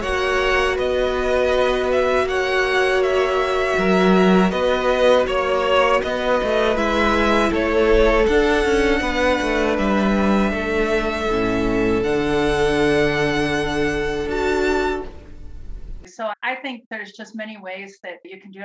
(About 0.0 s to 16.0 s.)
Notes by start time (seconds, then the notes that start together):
0.00 A#3 F#4 C#5 F#5
0.75 B3 B4 D#5
1.91 E5
2.23 A#3 C#5 F#5
3.02 E5
3.78 F#3 A#4
4.50 B3 B4 D#5
5.26 A#3 C#5
6.02 B3 B4 D#5
6.43 A3
6.75 G#3 E4 E5
7.50 A3 A4 C#5
8.26 D4 F#5
8.65 C#4
9.00 B3 B4
9.41 A3
9.78 G3 E5
10.51 A3 A4
11.28 A2 C#4
12.03 D3 D4 F#5
14.25 D4 F#4 A5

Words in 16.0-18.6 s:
So I think there's just many ways that you can do it.